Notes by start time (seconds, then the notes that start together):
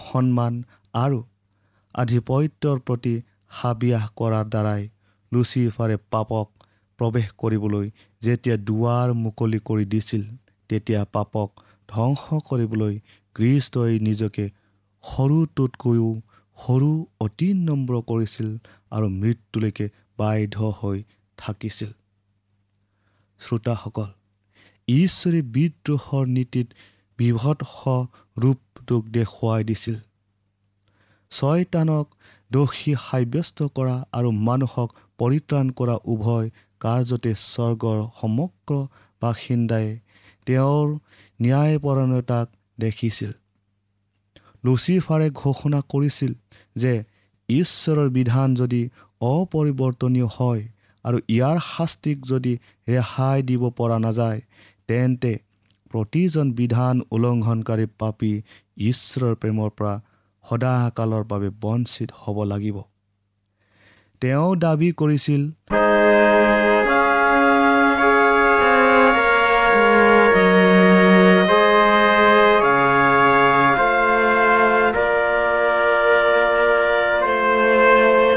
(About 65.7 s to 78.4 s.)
65.70 G#3 D#4 G#4 C5
66.84 C#4 F5
67.97 G#4 C#5
68.60 C4
69.14 A#3 A#4
69.73 G#3
70.32 F#3 D#5
71.48 G#3 G#4 C5
72.59 C#3 C#5 F5
73.76 A3 F4 C5
74.93 A#3 A#4 D5
77.21 A3 C5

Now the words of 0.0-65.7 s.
সন্মান আৰু আধিপত্যৰ প্ৰতি হাবিয়াস কৰাৰ দ্বাৰাই লুচিফাৰে পাপক প্ৰৱেশ কৰিবলৈ যেতিয়া দুৱাৰ মুকলি কৰি দিছিল তেতিয়া পাপক ধ্বংস কৰিবলৈ কৃষ্টই নিজকে সৰুটোতকৈও সৰু অতি নম্ৰ কৰিছিল আৰু মৃত্যুলৈকে বাধ্য হৈ থাকিছিল। শ্ৰোতাসকল ঈশ্বৰে বিদ্ৰোহৰ নীতিত বিভৎস ৰূপটোক দেখুৱাই দিছিল। ছয়তানক দোষী সাব্যস্ত কৰা আৰু মানুহক পৰিত্ৰাণ কৰা উভয় কাৰ্যতে স্বৰ্গৰ সমগ্ৰ বাসিন্দাই তেওঁৰ ন্যায়পৰণতাক দেখিছিল। লুচিফাৰে ঘোষণা কৰিছিল যে ঈশ্বৰৰ বিধান যদি অপৰিৱৰ্তনীয় হয় আৰু ইয়াৰ শাস্তিক যদি ৰেহাই দিব পৰা নাযায় তেন্তে প্ৰতিজন বিধান উলংঘনকাৰী পাপী ঈশ্বৰৰ প্ৰেমৰ পৰা সদাকালৰ বাবে বঞ্চিত হ'ব লাগিব। তেওঁ দাবী কৰিছিল